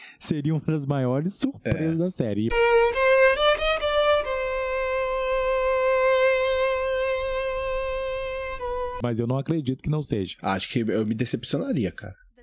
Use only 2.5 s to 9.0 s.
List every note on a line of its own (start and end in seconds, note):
2.50 2.92 A#4
2.93 3.36 C5
3.36 3.57 D5
3.58 3.79 D#5
3.80 4.24 D5
4.24 8.58 C5
8.58 9.00 B4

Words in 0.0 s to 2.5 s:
seria uma das maiores surpresas da série.